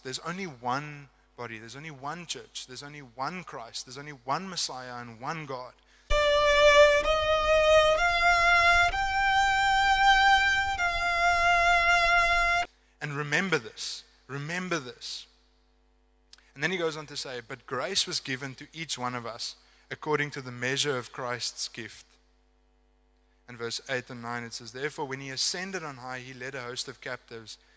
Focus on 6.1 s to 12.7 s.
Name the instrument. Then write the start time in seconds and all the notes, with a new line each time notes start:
violin
6.10 D5
7.04 D#5
7.97 F5
8.91 G5
10.77 F5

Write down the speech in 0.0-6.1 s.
There's only one body, there's only one church, there's only one Christ, there's only one Messiah and one God.